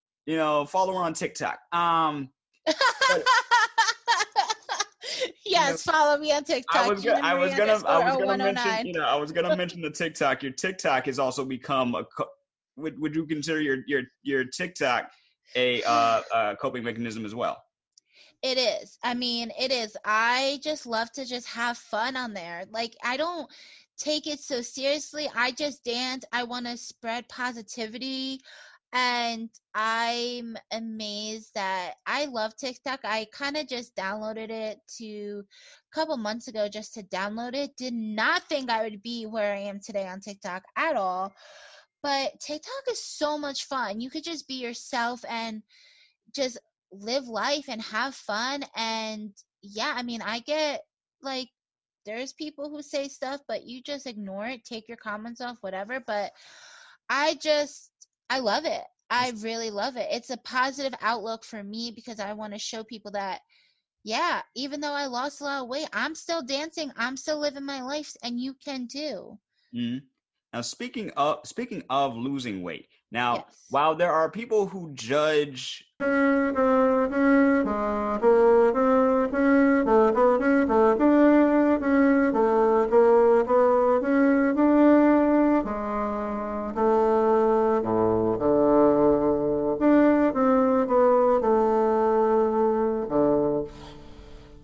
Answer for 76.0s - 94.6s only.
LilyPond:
\new Staff \with { instrumentName = "bassoon" } { \time 4/4 \tempo 4 = 109 cis'4 c'4 cis'4 gis4 | ais4 c'4 cis'4 a8 b8 | cis'8 a8 d'4. cis'4 a8~ | a8 ais4 b4 cis'4 d'8~ |
d'4. gis2 a8~ | a4. a,4 d4.~ | d4 d'4 c'4 b4 | a2. d4 | }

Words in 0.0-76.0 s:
you know follow her on tiktok um yes, follow me on TikTok. I was gonna, I was gonna, I was gonna mention, you know, I was gonna mention the TikTok. Your TikTok has also become a. Co- would would you consider your your your TikTok a uh, coping mechanism as well? It is. I mean, it is. I just love to just have fun on there. Like, I don't take it so seriously. I just dance. I want to spread positivity. And I'm amazed that I love TikTok. I kind of just downloaded it to a couple months ago just to download it. Did not think I would be where I am today on TikTok at all. But TikTok is so much fun. You could just be yourself and just live life and have fun and yeah i mean i get like there's people who say stuff but you just ignore it take your comments off whatever but i just i love it i really love it it's a positive outlook for me because i want to show people that yeah even though i lost a lot of weight i'm still dancing i'm still living my life and you can too Mhm. Now, speaking of speaking of losing weight, now Yes. while there are people who judge